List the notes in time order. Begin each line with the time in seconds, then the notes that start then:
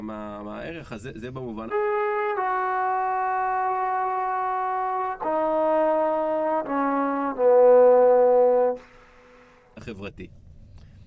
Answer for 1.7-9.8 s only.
1.70 G#4
2.36 F#4
5.23 D#4
6.65 C#4
7.35 B3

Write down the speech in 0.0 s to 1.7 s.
מה, מה הערך, אז זה, זה במובן